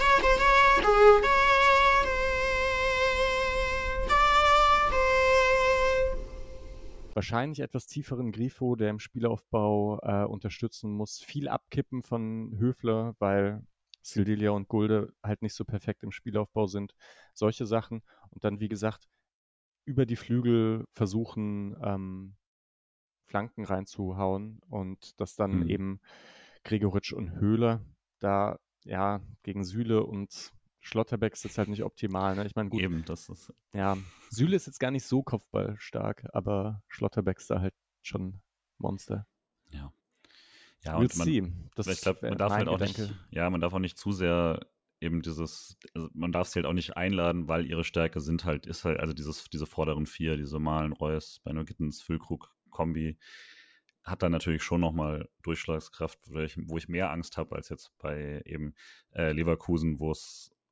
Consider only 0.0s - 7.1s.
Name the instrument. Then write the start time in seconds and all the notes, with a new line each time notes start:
viola
0.00 C#5
0.22 C5
0.38 C#5
0.83 G#4
1.23 C#5
2.04 C5
4.09 D5
4.91 C5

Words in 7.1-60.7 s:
Wahrscheinlich etwas tieferen Grifo, der im Spielaufbau äh, unterstützen muss. Viel abkippen von Höfler, weil Sildilia und Gulde halt nicht so perfekt im Spielaufbau sind. Solche Sachen. Und dann, wie gesagt, über die Flügel versuchen, ähm, Flanken reinzuhauen und das dann mhm. eben Gregoritsch und Höhler da ja gegen Süle und Schlotterbeck ist jetzt halt nicht optimal. Ne? Ich meine, gut. Eben, das ist. Ja, Süle ist jetzt gar nicht so kopfballstark, aber Schlotterbeck ist da halt schon Monster. Ja. Ja, und man, das ich glaube, man darf halt auch Gedanke. nicht, ja, man darf auch nicht zu sehr eben dieses, also man darf sie halt auch nicht einladen, weil ihre Stärke sind halt, ist halt, also dieses, diese vorderen vier, diese Malen, Reus, Beino Gittens, Füllkrug, Kombi, hat dann natürlich schon nochmal Durchschlagskraft, wo ich, wo ich mehr Angst habe als jetzt bei eben äh, Leverkusen, wo es